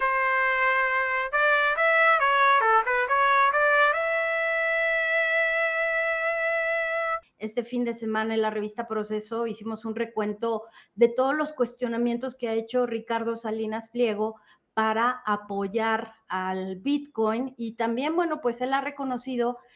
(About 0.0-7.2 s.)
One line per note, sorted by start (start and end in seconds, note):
0.00 1.31 C5
1.32 1.76 D5
1.76 2.19 E5
2.19 2.61 C#5
2.61 2.82 A4
2.85 3.07 B4
3.08 3.52 C#5
3.52 3.93 D5
3.93 7.21 E5